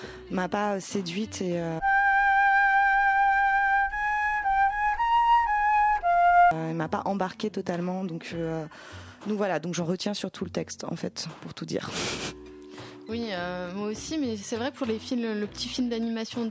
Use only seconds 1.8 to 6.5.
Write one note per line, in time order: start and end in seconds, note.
1.80 3.90 G5
3.90 4.43 G#5
4.43 4.69 G5
4.69 4.95 G#5
4.97 5.46 A#5
5.46 5.98 G#5
6.02 6.51 F5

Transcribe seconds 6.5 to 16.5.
m'a pas embarqué totalement. Donc donc voilà, donc j'en retiens surtout le texte en fait, pour tout dire. Oui, euh, moi aussi, mais c'est vrai pour les films, le petit film d'animation de